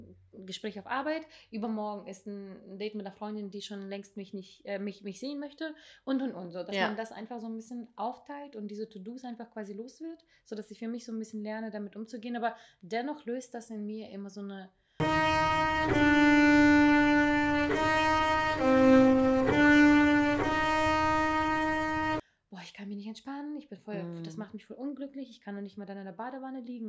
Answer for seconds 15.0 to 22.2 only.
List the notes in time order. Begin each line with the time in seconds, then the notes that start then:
15.00 D#4
15.92 D4
17.73 D#4
18.59 C4
19.50 D4
20.41 D#4